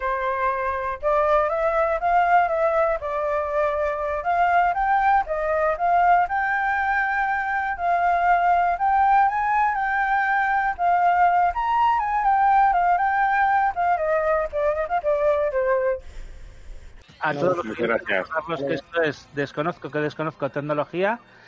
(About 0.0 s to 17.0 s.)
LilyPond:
\new Staff \with { instrumentName = "flute" } { \time 4/4 \tempo 4 = 120 c''2 d''4 e''4 | f''4 e''4 d''2~ | d''8 f''4 g''4 dis''4 f''8~ | f''8 g''2. f''8~ |
f''4. g''4 gis''4 g''8~ | g''4. f''4. ais''4 | gis''8 g''4 f''8 g''4. f''8 | dis''4 d''8 dis''16 f''16 d''4 c''4 | }